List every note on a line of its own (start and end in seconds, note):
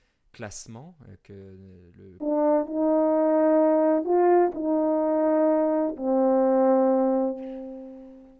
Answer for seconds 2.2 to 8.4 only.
2.20 2.66 D4
2.66 4.04 D#4
4.04 4.51 F4
4.54 5.96 D#4
5.96 7.38 C4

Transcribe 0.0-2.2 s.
classements, que le